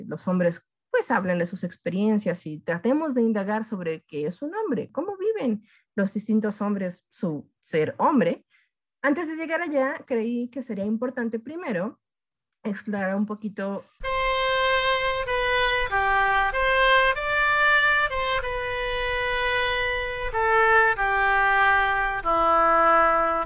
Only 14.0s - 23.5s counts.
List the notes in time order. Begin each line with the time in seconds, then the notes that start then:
14.03 C5
15.26 B4
15.90 G4
16.53 C5
17.15 D5
18.10 C5
18.42 B4
20.32 A4
20.96 G4
22.23 E4